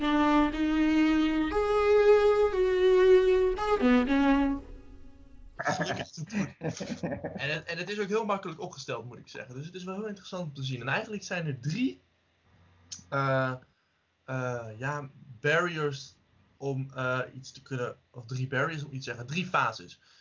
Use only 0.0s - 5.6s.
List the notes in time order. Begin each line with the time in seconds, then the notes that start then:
0.00 D4
0.53 D#4
1.51 G#4
2.52 F#4
3.57 G#4
3.80 B3
4.07 C#4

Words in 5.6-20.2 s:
gelukkig te doen. En het, en het is ook heel makkelijk opgesteld, moet ik zeggen. Dus het is wel heel interessant om te zien. En eigenlijk zijn er drie eh, eh, ja, barriers om eh, iets te kunnen, of drie barriers om iets te zeggen, drie fases.